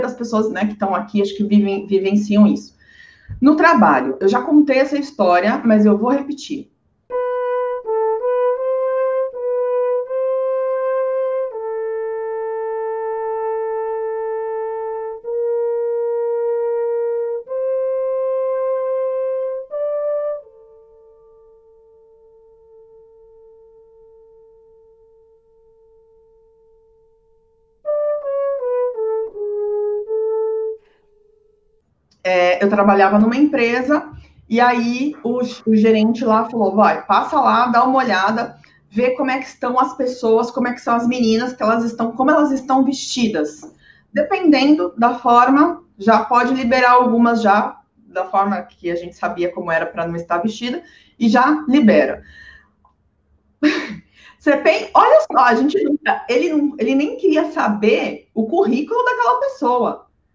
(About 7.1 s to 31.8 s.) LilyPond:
\new Staff \with { instrumentName = "horn" } { \time 4/4 \tempo 4 = 81 b'4 a'8 b'8 c''4 b'4 | c''2 a'2~ | a'2. ais'4~ | ais'2 c''2~ |
c''4 d''4 a'2~ | a'1~ | a'1 | d''8 cis''8 b'8 a'8 gis'4 a'4 | }